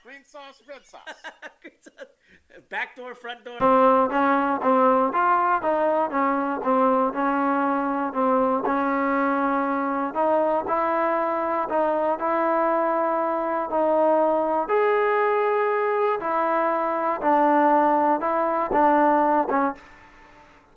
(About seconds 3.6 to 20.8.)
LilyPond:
\new Staff \with { instrumentName = "trombone" } { \time 4/4 \tempo 4 = 119 c'4 cis'4 c'4 f'4 | dis'4 cis'4 c'4 cis'4~ | cis'4 c'4 cis'2~ | cis'4 dis'4 e'2 |
dis'4 e'2. | dis'2 gis'2~ | gis'4 e'2 d'4~ | d'4 e'4 d'4. cis'8 | }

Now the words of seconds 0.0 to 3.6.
Green sauce, red sauce. back door, front door.